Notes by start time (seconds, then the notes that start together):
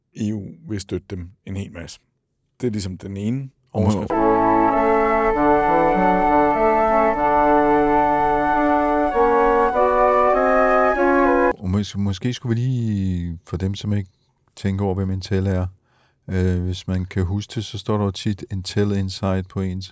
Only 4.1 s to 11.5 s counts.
4.10 A2 C#4 E4 A4
4.70 A3 A4 E5
5.33 D3 D4 F#5
5.67 E3
5.94 F#3
6.28 D3
6.53 A3 E5
6.85 C#4
7.13 D3 D4 F#5
8.51 D4
9.10 A#3 C#4 C#5
9.71 B3 F#4 D5
10.32 C4 D#5 G#5
10.93 C#4 F4 C#5
11.25 B4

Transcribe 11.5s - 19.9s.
må, og mås- måske skulle vi lige, for dem som ikke tænker over, hvem Intel er, øh, hvis man kan huske det, så står der jo tit Intel Inside på ens